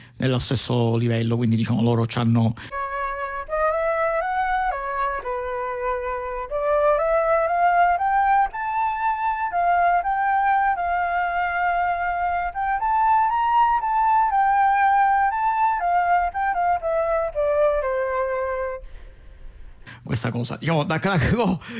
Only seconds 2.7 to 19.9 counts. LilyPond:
\new Staff \with { instrumentName = "flute" } { \time 4/4 \tempo 4 = 119 cis''4. dis''8 e''4 fis''4 | cis''4 b'2~ b'8 d''8~ | d''8 e''4 f''4 g''4 a''8~ | a''4. f''4 g''4. |
f''2.~ f''8 g''8 | a''4 ais''4 a''4 g''4~ | g''4 a''4 f''4 g''8 f''8 | e''4 d''4 c''2 | }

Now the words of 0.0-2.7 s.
nello stesso livello, quindi diciamo loro hanno